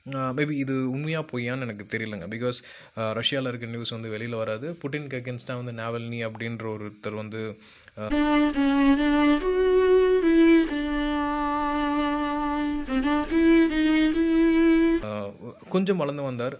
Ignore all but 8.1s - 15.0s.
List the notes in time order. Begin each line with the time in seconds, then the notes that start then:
8.10 D4
8.54 C#4
8.97 D4
9.41 F#4
10.22 E4
10.69 D4
12.88 C4
13.03 D4
13.31 E4
13.69 D#4
14.14 E4